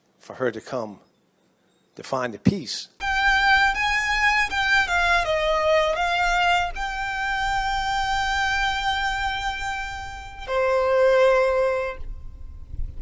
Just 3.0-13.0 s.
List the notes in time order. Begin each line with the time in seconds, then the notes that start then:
3.00 G5
3.74 G#5
4.50 G5
4.87 F5
5.25 D#5
5.95 F5
6.75 G5
10.47 C5